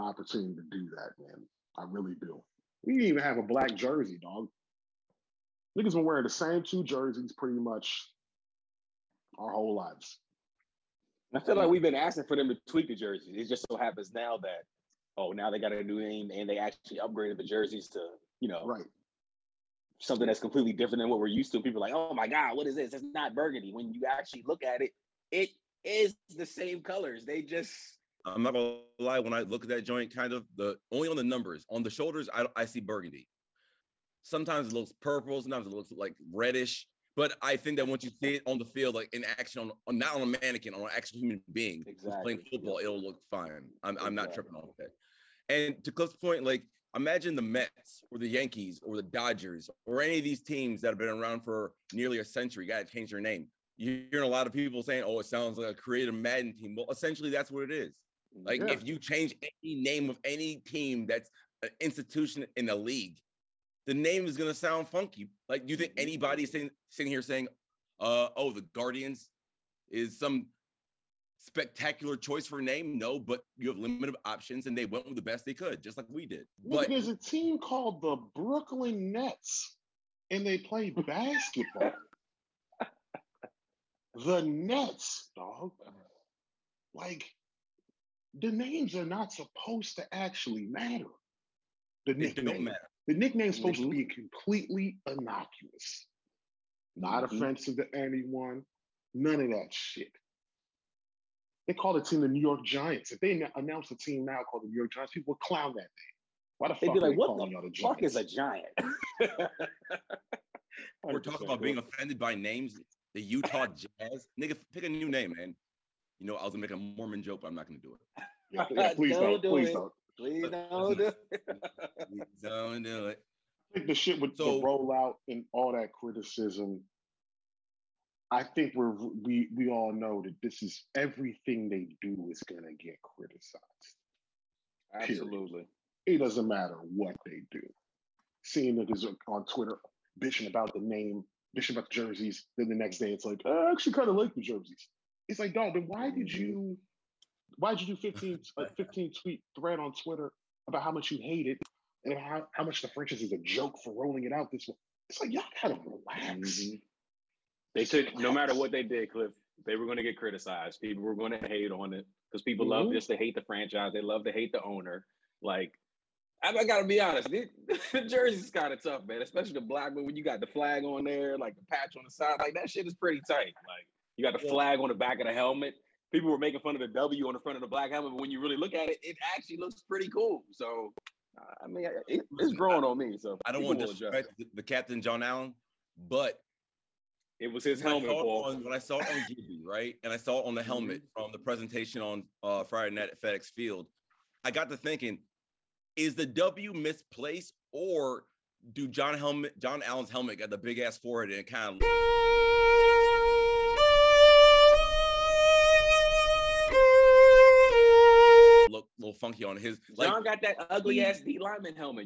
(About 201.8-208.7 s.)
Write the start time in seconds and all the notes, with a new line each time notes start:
201.81 A#4
203.77 D5
204.74 D#5
206.72 C5
207.71 A#4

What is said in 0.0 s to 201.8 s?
opportunity to do that, man. I really do. We didn't even have a black jersey, dog. Niggas been wearing the same two jerseys pretty much our whole lives. I feel like we've been asking for them to tweak the jerseys. It just so happens now that, oh, now they got a new name and they actually upgraded the jerseys to, you know, right something that's completely different than what we're used to. People are like, oh my God, what is this? It's not burgundy. When you actually look at it, it is the same colors. They just I'm not gonna lie, when I look at that joint, kind of the only on the numbers, on the shoulders, I, I see burgundy. Sometimes it looks purple, sometimes it looks like reddish. But I think that once you see it on the field, like in action, on, on not on a mannequin, on an actual human being exactly. playing football, it'll look fine. I'm, exactly. I'm not tripping on that. And to Cliff's point, like imagine the Mets or the Yankees or the Dodgers or any of these teams that have been around for nearly a century got to change their name. You're hearing a lot of people saying, "Oh, it sounds like a creative Madden team." Well, essentially, that's what it is. Like yeah. if you change any name of any team that's an institution in the league, the name is going to sound funky. Like, do you think anybody sitting, sitting here saying, uh, "Oh, the Guardians is some spectacular choice for a name? No, but you have limited options, and they went with the best they could, just like we did. But there's a team called the Brooklyn Nets, and they play basketball. the Nets, dog. Like, the names are not supposed to actually matter. The nickname, matter. the nickname's supposed Mhm. to be completely innocuous, not Mhm. offensive to anyone. None of that shit. They call the team the New York Giants. If they an- announce a team now called the New York Giants, people would clown that name. Why the They'd fuck be are like, they "What the the Fuck is a giant. We're talking about being offended by names. The Utah Jazz. Nigga, pick a new name, man. You know, I was gonna make a Mormon joke, but I'm not gonna do it. Yeah, yeah, please Don't don't. do Please it. don't. Please don't do it. Don't do it. I think the shit would So- the rollout and all that criticism. I think we're we we all know that this is everything they do is gonna get criticized. Absolutely. It doesn't matter what they do. Seeing niggas on Twitter bitching about the name, bitching about the jerseys, then the next day it's like, I actually kind of like the jerseys. It's like, dog, then why did you why did you do 15 a 15 tweet thread on Twitter about how much you hate it and how, how much the franchise is a joke for rolling it out this way? It's like y'all gotta relax. Mhm. They took no matter what they did, Cliff, they were going to get criticized. People were going to hate on it because people love Mhm. just to hate the franchise. They love to hate the owner. Like, I, I got to be honest, the, the jersey's kind of tough, man. Especially the black one when you got the flag on there, like the patch on the side, like that shit is pretty tight. Like you got the Yeah. flag on the back of the helmet. People were making fun of the W on the front of the black helmet, but when you really look at it, it actually looks pretty cool. So, I mean, it, it's growing on me. So I don't want to disrespect the, the captain John Allen, but It was his when I, helmet, saw on, when I saw it on GB, right, and I saw it on the helmet from the presentation on uh, Friday night at FedEx Field, I got to thinking: Is the W misplaced, or do John helmet John Allen's helmet got the big ass forehead and it kind of